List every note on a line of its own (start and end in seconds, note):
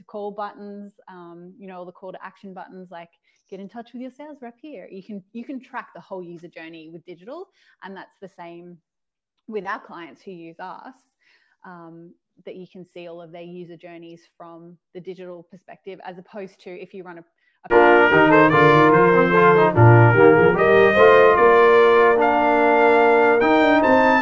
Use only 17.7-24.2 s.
17.70 18.11 A#3
17.70 18.11 D4
17.70 18.09 F4
17.70 18.31 A#4
18.10 18.52 D#3
18.10 18.52 D#4
18.10 18.28 G4
18.28 18.49 A4
18.28 18.49 C5
18.49 18.72 D3
18.49 19.13 F4
18.49 19.30 A#4
18.49 18.90 D5
18.72 18.91 D#3
18.91 19.73 F3
18.91 19.74 C5
19.13 19.33 C4
19.30 19.55 F4
19.30 19.70 A4
19.55 19.75 D#4
19.75 20.13 A#2
19.75 20.15 D4
19.75 20.13 F4
19.75 20.57 A#4
20.13 20.34 D#3
20.13 20.54 A#3
20.13 20.33 G4
20.34 20.54 F3
20.34 20.54 G#4
20.54 20.95 G3
20.54 20.94 G4
20.54 20.93 A#4
20.54 21.35 D#5
20.93 21.36 A3
20.93 22.16 F4
20.93 21.34 C5
21.35 23.41 A#3
21.35 23.80 A#4
21.35 22.17 D5
22.16 23.38 D4
22.16 23.40 F5
23.40 24.21 D#4
23.40 23.61 D#4
23.40 23.81 G5
23.61 23.82 D4
23.80 24.21 C4
23.80 24.21 C5
23.80 24.21 A5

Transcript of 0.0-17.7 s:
to call buttons, um, you know, all the call to action buttons, like get in touch with your sales rep here. You can you can track the whole user journey with digital, and that's the same with our clients who use us. Um, that you can see all of their user journeys from the digital perspective, as opposed to if you run a, a